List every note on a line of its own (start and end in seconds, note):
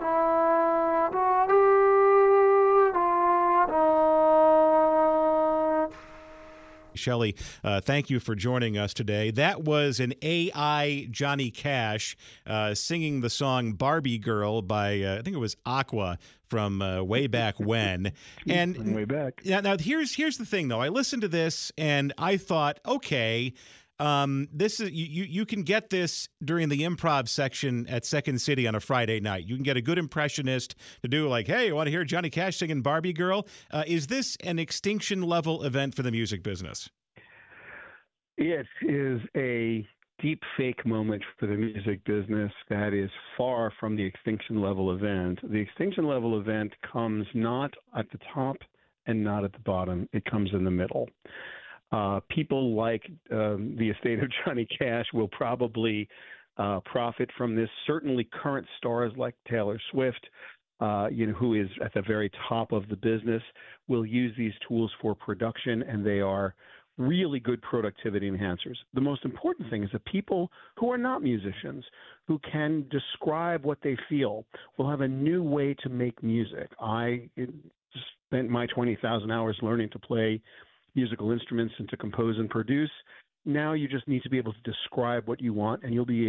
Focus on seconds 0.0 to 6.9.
0.00 1.11 E4
1.11 1.48 F#4
1.48 2.93 G4
2.93 3.67 F4
3.68 5.90 D#4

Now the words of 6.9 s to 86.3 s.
Shelley, uh, thank you for joining us today. That was an AI Johnny Cash uh, singing the song Barbie Girl by, uh, I think it was Aqua from uh, way back when. And way back. Yeah. Now here's here's the thing though. I listened to this and I thought, okay, um, this is you, you can get this during the improv section at Second City on a Friday night. You can get a good impressionist to do like, "Hey, you want to hear Johnny Cash singing Barbie Girl?" Uh, is this an extinction level event for the music business? It is a deep fake moment for the music business that is far from the extinction level event. The extinction level event comes not at the top and not at the bottom, it comes in the middle. Uh, people like um, the estate of Johnny Cash will probably uh, profit from this. Certainly, current stars like Taylor Swift, uh, you know, who is at the very top of the business, will use these tools for production, and they are really good productivity enhancers. The most important thing is that people who are not musicians, who can describe what they feel, will have a new way to make music. I spent my 20,000 hours learning to play musical instruments and to compose and produce. Now you just need to be able to describe what you want and you'll be